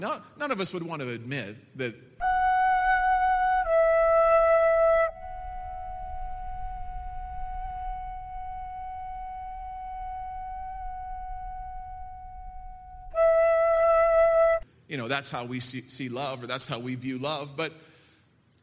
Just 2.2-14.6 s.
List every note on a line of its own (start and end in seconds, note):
2.20 3.64 F#5
3.64 5.07 E5
5.07 13.12 F#5
13.13 14.60 E5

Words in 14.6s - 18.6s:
you know, that's how we see, see love or that's how we view love, but